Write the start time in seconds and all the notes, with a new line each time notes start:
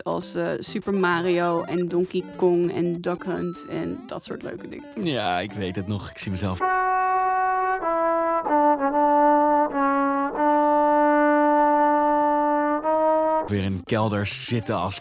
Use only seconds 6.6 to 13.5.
6.60 F#4
7.81 E4
8.48 D4
8.77 C#4
8.91 D4
9.70 C#4
10.36 D4
12.82 D#4